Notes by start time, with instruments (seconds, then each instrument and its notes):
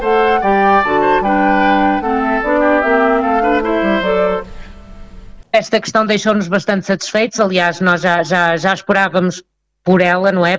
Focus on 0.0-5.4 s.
0.00 bassoon A3, clarinet A4, oboe C5, flute F#5
0.41 bassoon G3, clarinet G4, oboe D5, flute G5
0.83 bassoon D3, clarinet F#4, flute A5
1.01 oboe C5
1.20 bassoon G3, clarinet D4, oboe B4, flute G5
2.00 bassoon A3, clarinet C4, oboe A4, flute F#5
2.21 flute E5
2.42 bassoon B3, clarinet D4, flute D5
2.59 oboe G4
2.81 bassoon A#3, clarinet C4, flute E5
3.21 bassoon A3, oboe A4, flute F5
3.41 clarinet D4, oboe B4
3.62 clarinet E4, oboe C5, flute E5
3.82 bassoon G3
4.00 bassoon F#3, clarinet A4, flute D5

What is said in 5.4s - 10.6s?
Esta questão deixou-nos bastante satisfeitos. Aliás, nós já, já, já esperávamos por ela, não é?